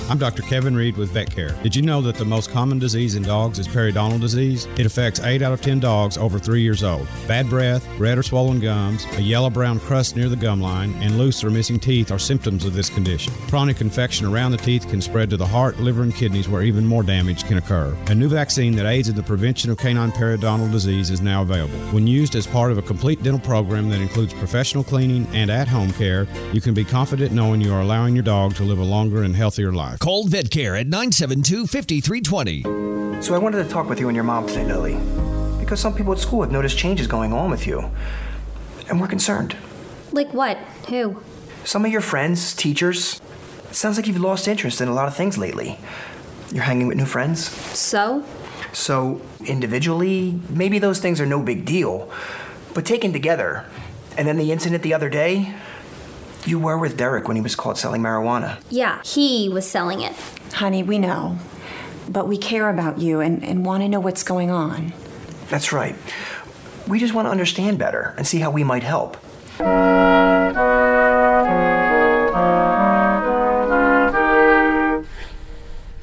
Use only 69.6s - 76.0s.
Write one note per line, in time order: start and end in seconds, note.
69.60 70.52 F#3
69.60 70.52 C#4
69.60 70.53 A#4
69.60 70.50 E5
70.52 72.29 B3
70.52 71.45 B3
70.52 71.43 F#4
70.52 71.44 D#5
71.43 71.87 F3
71.43 72.31 G#4
71.43 73.22 C#5
71.87 72.32 D#3
72.29 72.76 F3
72.29 73.19 A#3
72.29 73.66 D#4
72.76 73.21 G3
73.22 74.11 G#3
73.22 73.66 B3
73.22 74.11 B4
73.66 74.11 C#4
73.66 74.11 F4
74.11 75.00 D#3
74.11 75.01 D#4
74.11 75.01 G4
74.11 75.02 A#4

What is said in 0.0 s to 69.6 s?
I'm Dr. Kevin Reed with Vet Care. Did you know that the most common disease in dogs is periodontal disease? It affects 8 out of 10 dogs over 3 years old. Bad breath, red or swollen gums, a yellow brown crust near the gum line, and loose or missing teeth are symptoms of this condition. Chronic infection around the teeth can spread to the heart, liver, and kidneys where even more damage can occur. A new vaccine that aids in the prevention of canine periodontal disease is now available. When used as part of a complete dental program that includes professional cleaning and at home care, you can be confident knowing you are allowing your dog to live a longer and healthier life. Call VetCare at 972 5320. So I wanted to talk with you and your mom today, Lily. Because some people at school have noticed changes going on with you. And we're concerned. Like what? Who? Some of your friends, teachers. It sounds like you've lost interest in a lot of things lately. You're hanging with new friends. So? So, individually, maybe those things are no big deal. But taken together, and then the incident the other day, you were with Derek when he was caught selling marijuana. Yeah, he was selling it. Honey, we know. But we care about you and, and want to know what's going on. That's right. We just want to understand better and see how we might help.